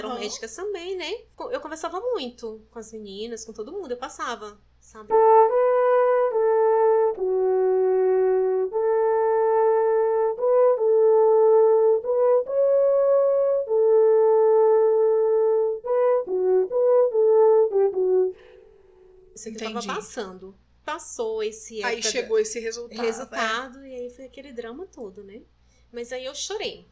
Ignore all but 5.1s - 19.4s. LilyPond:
\new Staff \with { instrumentName = "horn" } { \time 4/4 \tempo 4 = 145 a'4 b'2 a'4~ | a'4 fis'2.~ | fis'8. a'2.~ a'16~ | a'8. b'4 a'2~ a'16~ |
a'8. b'4 cis''2~ cis''16~ | cis''8. a'2.~ a'16~ | a'2 b'4 fis'4 | b'4 a'4. g'8 fis'4 | }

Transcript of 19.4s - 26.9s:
Isso que eu tava passando. Passou esse Aí chegou esse resultado. resultado, e aí foi aquele drama todo, né? Mas aí eu chorei.